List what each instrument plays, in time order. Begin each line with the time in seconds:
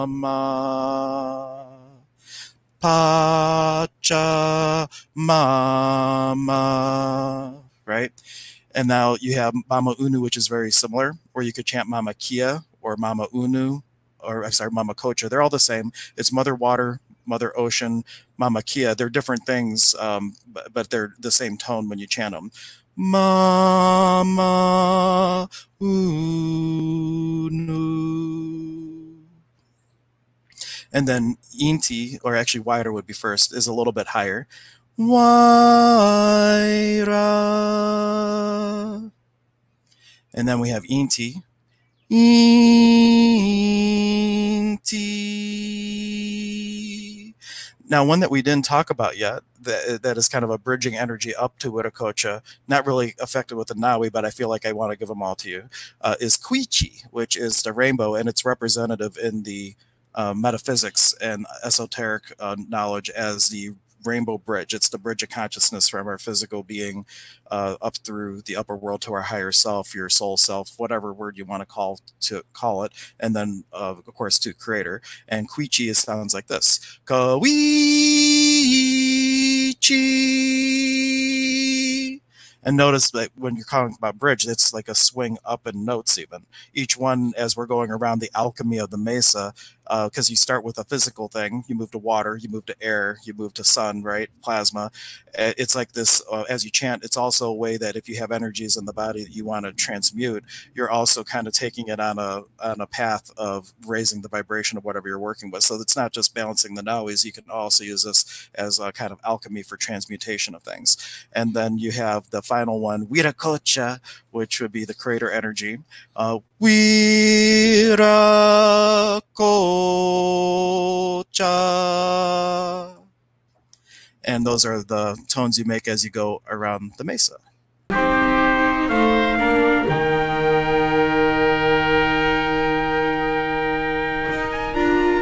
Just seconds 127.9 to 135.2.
127.90 double bass C4, viola D#4, oboe G4, trumpet C5
128.88 double bass A3, oboe C5, trumpet F5
129.37 double bass A#3, viola D4, oboe A#4
129.87 double bass D#3, viola D#4, trumpet G5
134.29 double bass D#4
134.51 trumpet G#5
134.74 double bass D4, viola F4, trumpet A#5